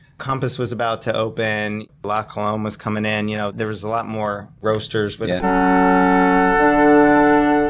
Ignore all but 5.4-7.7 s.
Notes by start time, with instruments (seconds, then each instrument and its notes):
5.40 bassoon F#3, clarinet C#4, oboe A4, flute F#5
6.56 bassoon D3, clarinet D4